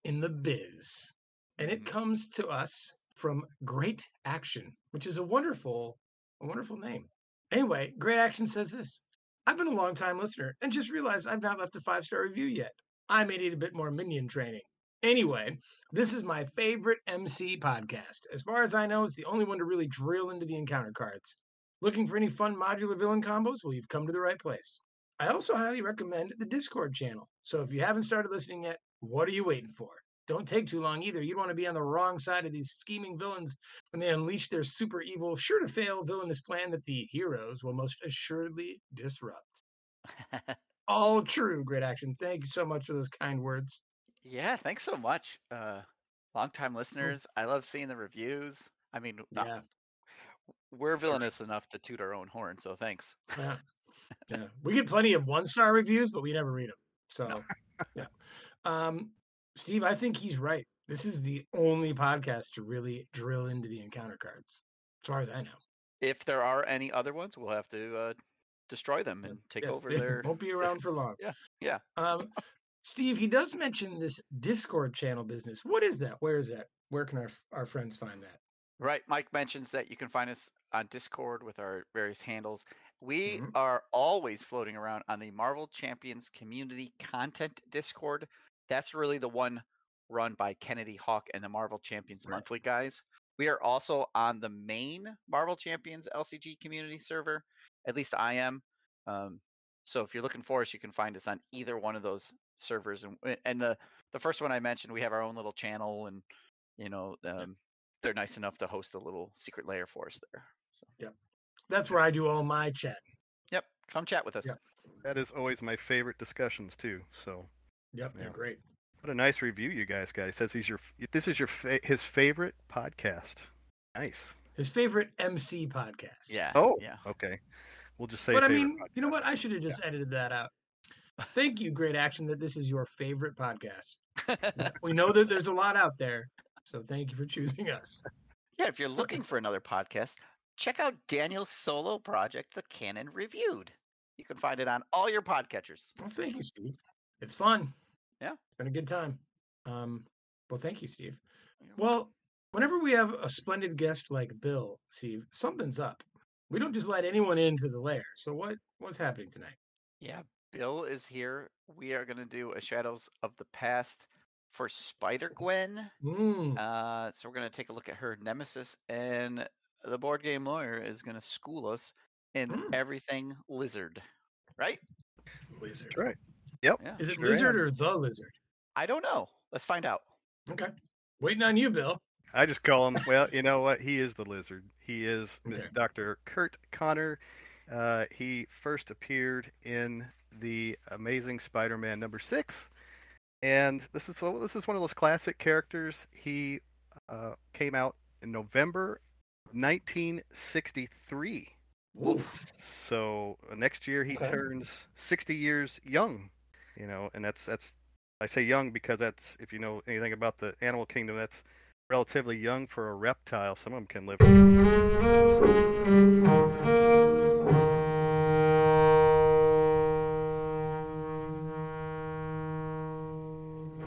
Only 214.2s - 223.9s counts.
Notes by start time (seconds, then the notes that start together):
214.22 G3
214.63 G#3
215.01 A#3
215.45 G#3
215.85 G3
216.25 D#3
216.63 A#3
217.50 D#3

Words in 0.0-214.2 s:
in the Biz. And it Mhm. comes to us from Great Action, which is a wonderful, a wonderful name. Anyway, Great Action says this. I've been a long time listener and just realized I've not left a five star review yet. I may need a bit more minion training. Anyway, this is my favorite MC podcast. As far as I know, it's the only one to really drill into the encounter cards. Looking for any fun modular villain combos? Well, you've come to the right place. I also highly recommend the Discord channel. So if you haven't started listening yet, what are you waiting for? Don't take too long either. You don't want to be on the wrong side of these scheming villains when they unleash their super evil, sure to fail villainous plan that the heroes will most assuredly disrupt. All true, great action. Thank you so much for those kind words. yeah. Thanks so much. Uh, long time listeners. I love seeing the reviews. I mean, not- Yeah, we're That's all right. villainous enough to toot our own horn, so thanks. yeah, yeah. We get plenty of one star reviews, but we never read them. So, yeah. Um, Steve, I think he's right. This is the only podcast to really drill into the encounter cards, as far as I know. If there are any other ones, we'll have to uh, destroy them and take Yes, over their. Won't be around for long. Yeah, yeah. Um, Steve, he does mention this Discord channel business. What is that? Where is that? Where can our our friends find that? Right. Mike mentions that you can find us on Discord with our various handles. We Mhm. are always floating around on the Marvel Champions Community Content Discord. That's really the one run by Kennedy Hawk and the Marvel Champions Right. Monthly guys. We are also on the main Marvel Champions LCG community server. At least I am. Um, so if you're looking for us, you can find us on either one of those servers. And and the the first one I mentioned, we have our own little channel, and you know um, they're nice enough to host a little secret layer for us there. So That's where I do all my chatting. yep, come chat with us. Yeah. That is always my favorite discussions too. So Yep, they're Yeah. great. what a nice review you guys got. He says he's your this is your fa- his favorite podcast. Nice. His favorite MC podcast. Yeah. Oh, yeah. okay. We'll just say. but I favorite mean, you know what? I should have just edited that out. Thank you, Great Action, that this is your favorite podcast. We know that there's a lot out there, so thank you for choosing us. yeah. If you're looking for another podcast, check out Daniel's solo project, The Canon Reviewed. You can find it on all your podcatchers. Well, thank you, Steve. It's fun. Yeah. It's been a good time. Um, well, thank you, Steve. Well, whenever we have a splendid guest like Bill, Steve, something's up. We don't just let anyone into the lair. So what what's happening tonight? Yeah, Bill is here. We are going to do a Shadows of the Past for Spider Gwen. Mm, Uh, so we're going to take a look at her nemesis, and the board game lawyer is going to school us in Mm. everything lizard. Right? lizard. That's right. Yep. Yeah. Is it Sure lizard am. or the lizard? I don't know. Let's find out. Okay. Waiting on you, Bill. I just call him. Well, you know what? He is the lizard. He is Okay. Dr. Curt Connor. Uh, he first appeared in the Amazing Spider-Man number six, and this is so. This is one of those classic characters. He uh, came out in November 1963. Ooh. So uh, next year he Okay. turns 60 years young, you know, and that's that's I say young because that's if you know anything about the animal kingdom, that's relatively young for a reptile. Some of them can live